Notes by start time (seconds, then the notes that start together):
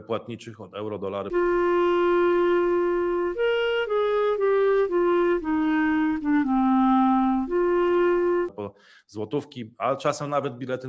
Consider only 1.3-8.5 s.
1.30 F4
3.35 A#4
3.86 G#4
4.38 G4
4.88 F4
5.40 D#4
6.21 D4
6.43 C4
7.47 F4